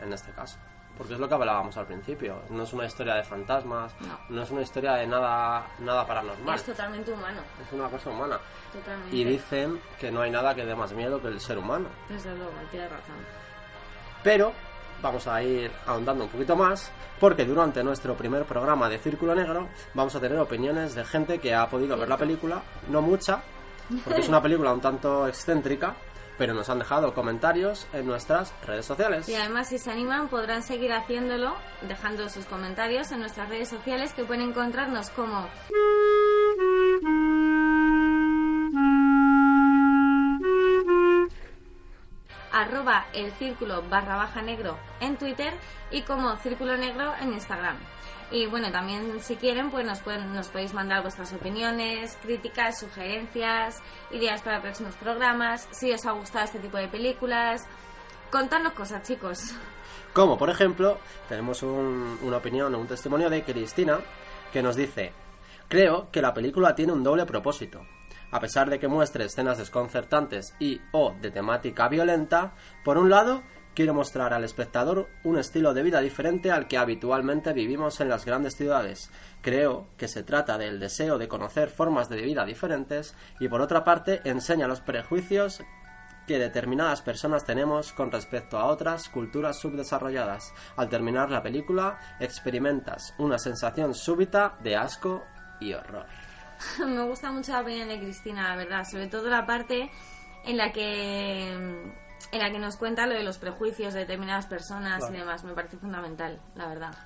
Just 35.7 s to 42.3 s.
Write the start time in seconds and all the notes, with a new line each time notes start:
35.70 G#4
36.55 F#4
37.02 D#4
38.71 C#4
40.39 F#4
40.84 F4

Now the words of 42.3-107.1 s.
arroba el círculo barra baja negro en Twitter y como círculo negro en Instagram. Y bueno, también si quieren, pues nos, pueden, nos podéis mandar vuestras opiniones, críticas, sugerencias, ideas para próximos programas, si os ha gustado este tipo de películas. Contadnos cosas, chicos. Como por ejemplo, tenemos un- una opinión, un testimonio de Cristina que nos dice, creo que la película tiene un doble propósito. A pesar de que muestre escenas desconcertantes y o de temática violenta, por un lado, quiere mostrar al espectador un estilo de vida diferente al que habitualmente vivimos en las grandes ciudades. Creo que se trata del deseo de conocer formas de vida diferentes y por otra parte enseña los prejuicios que determinadas personas tenemos con respecto a otras culturas subdesarrolladas. Al terminar la película experimentas una sensación súbita de asco y horror. Me gusta mucho la opinión de Cristina, la verdad, sobre todo la parte en la que en la que nos cuenta lo de los prejuicios de determinadas personas Claro. y demás. Me parece fundamental, la verdad.